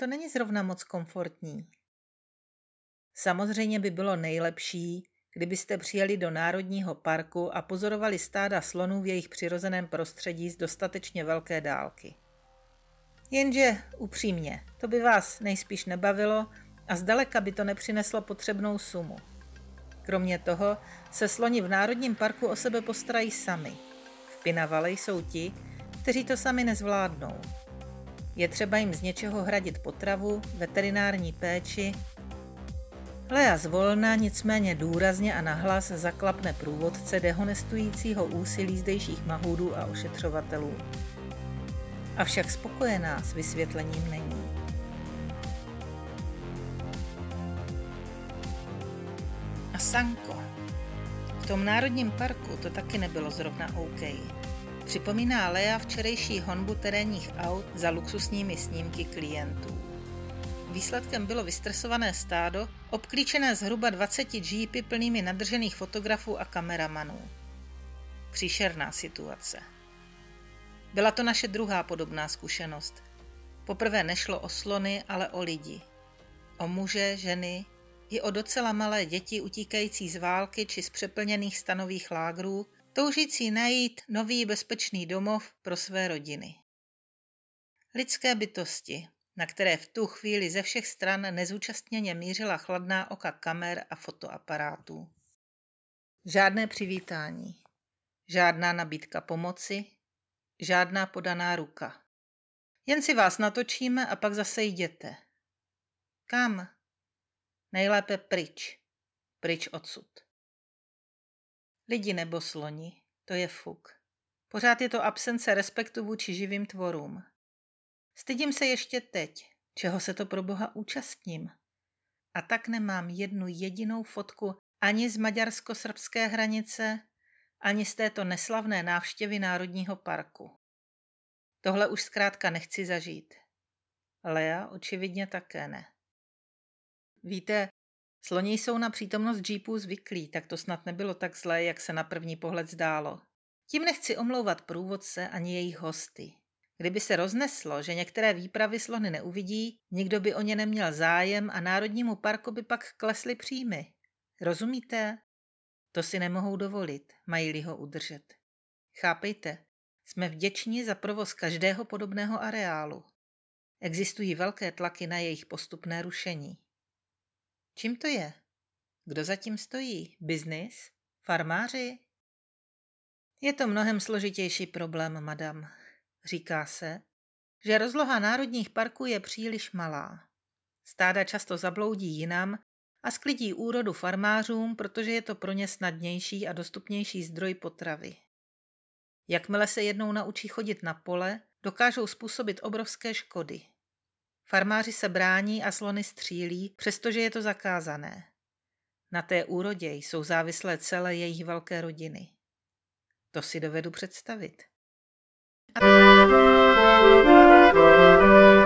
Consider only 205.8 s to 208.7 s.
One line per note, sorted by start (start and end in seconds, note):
205.80 206.28 G3
205.80 206.77 G4
205.80 206.26 B4
205.80 206.27 D5
206.28 206.75 C4
206.28 207.48 C5
206.28 207.24 E5
206.75 207.22 A3
206.75 207.01 A4
207.01 207.25 G4
207.22 207.70 D4
207.22 207.70 F4
207.22 207.72 F5
207.49 207.73 B4
207.70 207.96 E3
207.70 208.65 G4
207.70 208.18 C5
207.70 208.21 E5
207.96 208.20 F3
208.18 208.65 G3
208.18 208.65 B4
208.18 208.65 D5